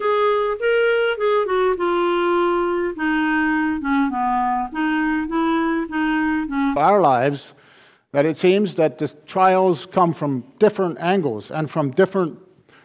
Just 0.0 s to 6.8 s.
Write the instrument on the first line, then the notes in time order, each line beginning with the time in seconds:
clarinet
0.00 G#4
0.59 A#4
1.17 G#4
1.45 F#4
1.76 F4
2.95 D#4
3.80 C#4
4.09 B3
4.72 D#4
5.27 E4
5.88 D#4
6.47 C#4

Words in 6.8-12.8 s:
our lives that it seems that the trials come from different angles and from different